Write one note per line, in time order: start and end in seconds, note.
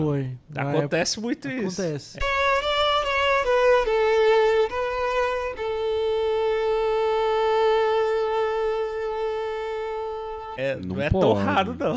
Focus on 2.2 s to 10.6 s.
2.20 2.61 C#5
2.61 3.03 D5
3.03 3.44 C#5
3.44 3.85 B4
3.85 4.69 A4
4.69 5.53 B4
5.56 10.57 A4